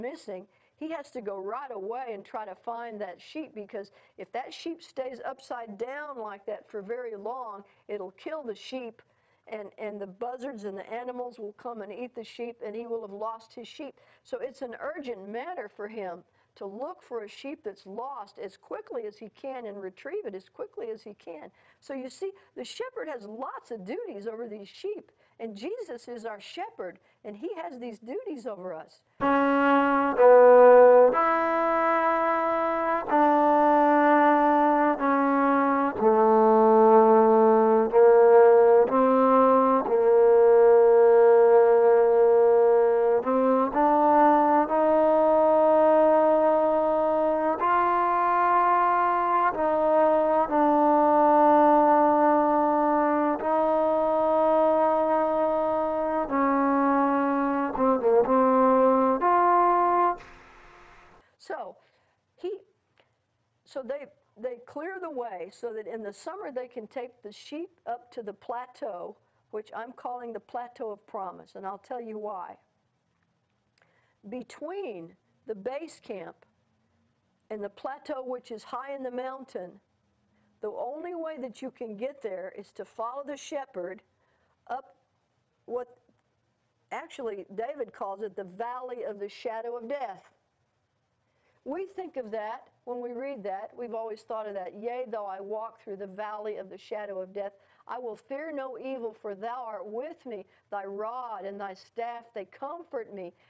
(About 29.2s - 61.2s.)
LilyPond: \new Staff \with { instrumentName = "trombone" } { \time 4/4 \tempo 4 = 62 cis'4 b4 e'2 | d'2 cis'4 a4~ | a4 ais4 c'4 ais4~ | ais2~ ais8 c'8 d'4 |
dis'2. f'4~ | f'4 dis'4 d'2~ | d'4 dis'2. | cis'4. c'16 ais16 c'4 f'4 | }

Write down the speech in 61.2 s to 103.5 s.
So he so they they clear the way so that in the summer they can take the sheep up to the plateau, which I'm calling the plateau of promise, and I'll tell you why. Between the base camp and the plateau, which is high in the mountain, the only way that you can get there is to follow the shepherd up what actually David calls it the valley of the shadow of death. We think of that when we read that. We've always thought of that. Yea, though I walk through the valley of the shadow of death, I will fear no evil, for thou art with me. Thy rod and thy staff, they comfort me.